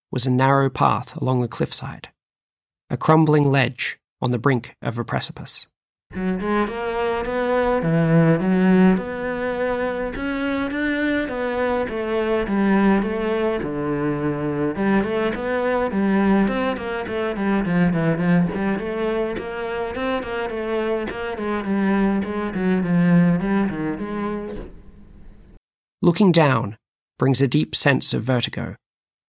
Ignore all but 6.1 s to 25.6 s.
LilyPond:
\new Staff \with { instrumentName = "cello" } { \time 4/4 \tempo 4 = 104 fis8 gis8 ais4 b4 e4 | fis4 b2 cis'4 | d'4 b4 a4 g4 | a4 d2 g8 a8 |
b4 g4 c'8 ais8 a8 g8 | f8 e8 f8 g8 a4 ais4 | c'8 ais8 a4 ais8 gis8 g4 | gis8 fis8 f4 g8 dis8 gis4 | }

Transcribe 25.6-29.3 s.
Looking down brings a deep sense of vertigo.